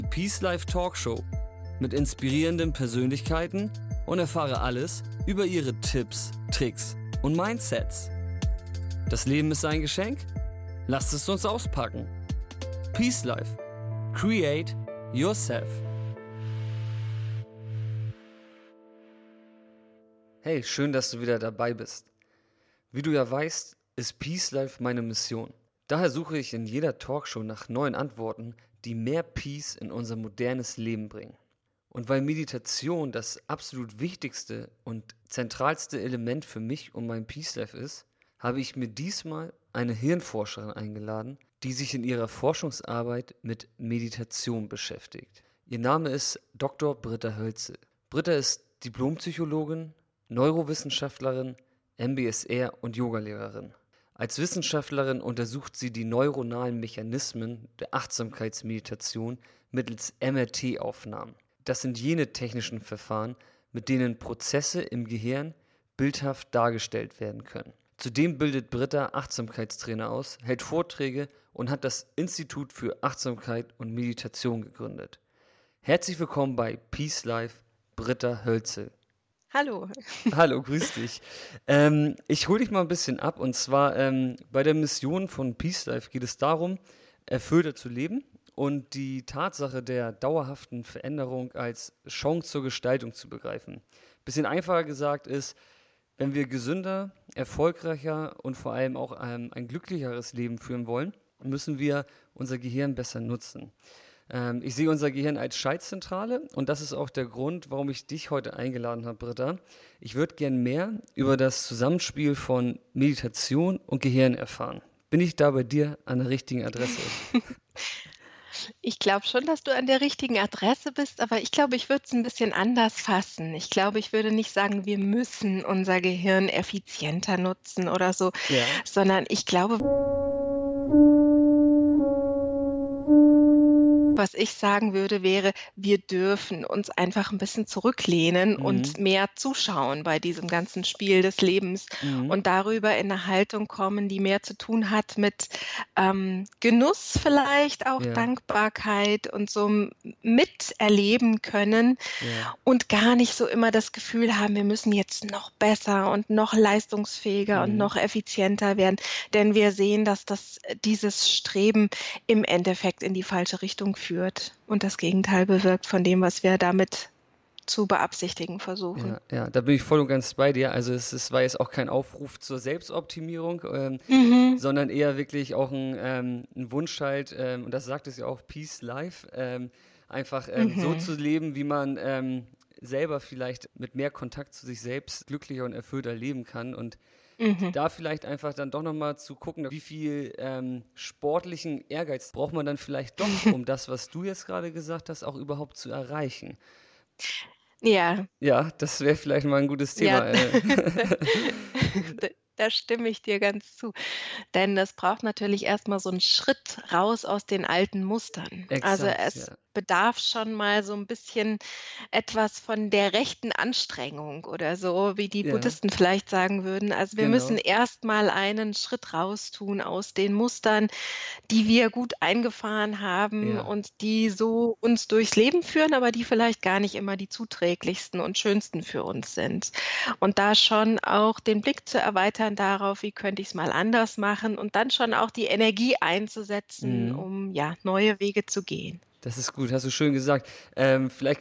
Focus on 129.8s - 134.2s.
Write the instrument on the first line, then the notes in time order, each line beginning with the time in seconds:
tuba
129.80 C#4
130.90 D4
131.97 C#4
133.06 D4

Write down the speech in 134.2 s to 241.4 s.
was ich sagen würde, wäre, wir dürfen uns einfach ein bisschen zurücklehnen mhm. und mehr zuschauen bei diesem ganzen Spiel des Lebens mhm. und darüber in eine Haltung kommen, die mehr zu tun hat mit ähm, Genuss vielleicht, auch ja. Dankbarkeit und so miterleben können ja. und gar nicht so immer das Gefühl haben, wir müssen jetzt noch besser und noch leistungsfähiger mhm. und noch effizienter werden, denn wir sehen, dass das dieses Streben im Endeffekt in die falsche Richtung führt und das Gegenteil bewirkt von dem, was wir damit zu beabsichtigen versuchen. Ja, ja, da bin ich voll und ganz bei dir. Also es, es war jetzt auch kein Aufruf zur Selbstoptimierung, ähm, mhm. sondern eher wirklich auch ein, ähm, ein Wunsch halt, ähm, und das sagt es ja auch, Peace Life, ähm, einfach ähm, mhm. so zu leben, wie man ähm, selber vielleicht mit mehr Kontakt zu sich selbst glücklicher und erfüllter leben kann und mhm. da vielleicht einfach dann doch nochmal zu gucken, wie viel ähm, sportlichen Ehrgeiz braucht man dann vielleicht doch, um das, was du jetzt gerade gesagt hast, auch überhaupt zu erreichen. Ja. Ja, das wäre vielleicht mal ein gutes Thema. Ja. Da stimme ich dir ganz zu. Denn das braucht natürlich erstmal so einen Schritt raus aus den alten Mustern. Exakt, also es ja bedarf schon mal so ein bisschen etwas von der rechten Anstrengung oder so, wie die ja. Buddhisten vielleicht sagen würden. Also wir genau. müssen erst mal einen Schritt raus tun aus den Mustern, die wir gut eingefahren haben ja. und die so uns durchs Leben führen, aber die vielleicht gar nicht immer die zuträglichsten und schönsten für uns sind. Und da schon auch den Blick zu erweitern darauf, wie könnte ich es mal anders machen und dann schon auch die Energie einzusetzen, mhm. um ja neue Wege zu gehen. Das ist gut, hast du schön gesagt. Ähm, vielleicht